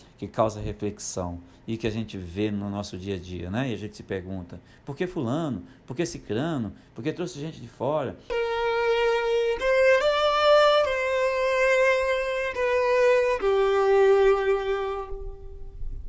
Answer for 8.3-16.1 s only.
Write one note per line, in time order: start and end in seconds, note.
8.30 9.57 A#4
9.60 10.01 C5
10.01 10.84 D5
10.84 12.53 C5
12.55 13.39 B4
13.40 15.09 G4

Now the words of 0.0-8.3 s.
que causa reflexão e que a gente vê no nosso dia a dia, né? E a gente se pergunta: por que fulano? Por que ciclano? Por que trouxe gente de fora?